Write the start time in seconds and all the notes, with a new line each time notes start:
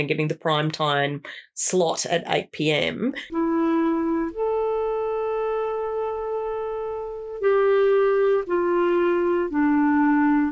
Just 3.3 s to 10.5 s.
3.30 E4
4.31 A4
7.41 G4
8.46 F4
9.49 D4